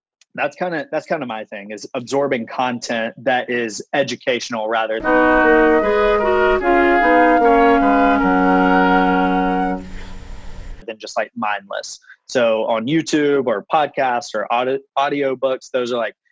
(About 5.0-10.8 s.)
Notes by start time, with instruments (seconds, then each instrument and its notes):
5.00 bassoon B3, clarinet D#4, oboe F#4, flute D#5
5.42 bassoon A#3
5.81 bassoon G#3, clarinet G#4, oboe B4
6.18 clarinet F#4, oboe A#4
6.59 bassoon C#4, clarinet F4, oboe G#4, flute F5
7.00 bassoon B3, clarinet D#4
7.38 bassoon A#3, clarinet C#4, oboe C#5
7.80 bassoon G#3, oboe B4
8.19 bassoon F#3, oboe A#4, flute F#5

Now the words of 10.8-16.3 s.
than just like mindless. So on YouTube or podcasts or audio books, those are like